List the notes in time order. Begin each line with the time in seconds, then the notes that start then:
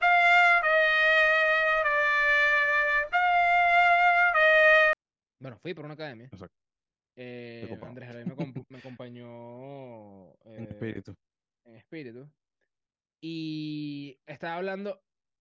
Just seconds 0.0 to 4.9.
0.01 F5
0.62 D#5
1.83 D5
3.12 F5
4.34 D#5